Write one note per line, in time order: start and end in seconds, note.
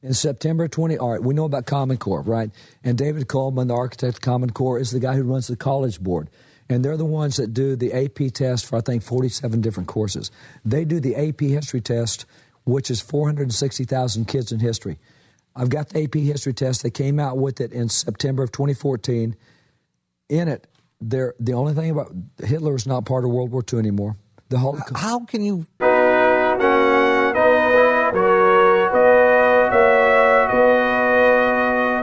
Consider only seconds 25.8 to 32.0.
25.80 26.59 B3
25.80 26.59 D#4
25.80 27.33 F#4
25.80 26.58 B4
26.59 27.36 A#3
26.59 27.34 C#4
26.59 27.34 F#5
27.33 28.12 B3
27.33 27.73 D#4
27.33 28.11 B4
27.33 28.12 D#5
27.75 28.14 E4
28.12 28.90 F#3
28.12 32.02 F#4
28.12 28.90 A#4
28.12 28.92 C#5
28.90 29.70 B3
28.90 29.68 B4
28.90 29.70 D#5
29.69 30.49 A#3
29.69 30.47 C#5
29.69 30.48 E5
30.48 32.02 B3
30.48 32.02 B4
30.48 32.02 D#5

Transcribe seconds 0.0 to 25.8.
In September 20, all right, we know about Common Core, right? And David Coleman, the architect of Common Core, is the guy who runs the college board. And they're the ones that do the AP test for, I think, 47 different courses. They do the AP history test which is 460,000 kids in history. I've got the AP history test. They came out with it in September of 2014. In it, there the only thing about Hitler is not part of World War II anymore. The Holocaust. How can you?